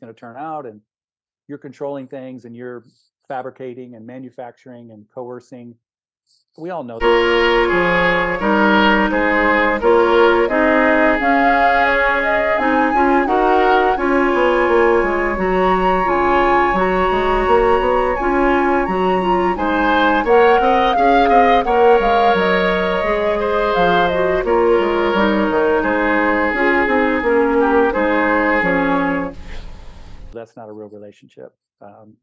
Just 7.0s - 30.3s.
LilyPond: <<
  \new Staff \with { instrumentName = "flute" } { \time 4/4 \tempo 4 = 86 cis''2. c''4 | cis''4 dis''4 f''4 cis''8 dis''8 | gis''4 fis''4 gis''2 | ais''4 gis''4 ais''2 |
gis''4 ais''4 gis''4 fis''4 | f''4 fis''8 f''8 dis''2 | f''8 dis''8 cis''2 c''4 | gis'4 ais'4 c''4 cis''4 | }
  \new Staff \with { instrumentName = "oboe" } { \time 4/4 ais'4 gis'4 ais'4 gis'4 | ais'4 gis'2.~ | gis'4 ais'4 cis''2~ | cis''1~ |
cis''2 c''4 cis''8 dis''8 | f''8 dis''8 cis''2~ cis''8 c''8~ | c''4 ais'2 gis'4~ | gis'4. g'8 gis'2 | }
  \new Staff \with { instrumentName = "clarinet" } { \time 4/4 f'2 dis'2 | f'4 dis'4 cis'2 | dis'8 f'8 fis'4 f'2 | fis'4 f'4 fis'2 |
f'4 fis'8 f'8 dis'4 ais'4 | gis'4 ais'2 gis'4~ | gis'8 fis'8 f'4 dis'2 | f'8 dis'8 cis'4 dis'4 cis'4 | }
  \new Staff \with { instrumentName = "bassoon" } { \time 4/4 ais4 f4 g4 gis4 | ais4 c'4 cis'2 | c'8 cis'8 dis'4 cis'8 b8 ais8 gis8 | fis4 cis4 fis8 gis8 ais8 b8 |
cis'4 fis4 gis4 ais8 c'8 | cis'8 c'8 ais8 gis8 fis4 gis4 | f4 ais8 gis8 g8 dis8 gis4 | cis'8 c'8 ais4 gis4 f4 | }
>>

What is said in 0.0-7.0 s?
going to turn out, and you're controlling things, and you're fabricating and manufacturing and coercing, we all know